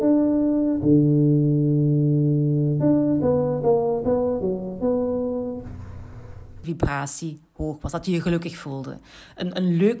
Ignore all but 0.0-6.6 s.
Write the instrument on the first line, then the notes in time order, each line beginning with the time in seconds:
tuba
0.00 D4
0.82 D3
2.79 D4
3.21 B3
3.63 A#3
4.04 B3
4.41 F#3
4.80 B3